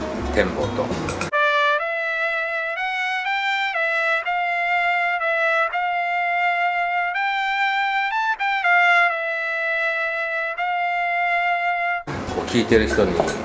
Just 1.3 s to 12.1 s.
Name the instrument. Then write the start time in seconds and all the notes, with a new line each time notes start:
trumpet
1.32 D5
1.79 E5
2.76 F#5
3.25 G5
3.73 E5
4.25 F5
5.20 E5
5.72 F5
7.14 G5
8.11 A5
8.39 G5
8.63 F5
9.09 E5
10.57 F5